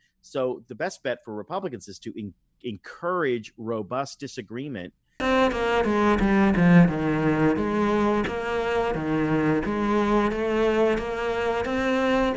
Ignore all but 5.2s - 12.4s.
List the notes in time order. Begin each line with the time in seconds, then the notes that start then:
5.20 C4
5.51 A#3
5.84 G#3
6.19 G3
6.56 F3
6.88 D#3
7.56 G#3
8.27 A#3
8.94 D#3
9.65 G#3
10.31 A3
10.97 A#3
11.65 C4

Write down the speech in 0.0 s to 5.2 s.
So the best bet for Republicans is to in, encourage robust disagreement,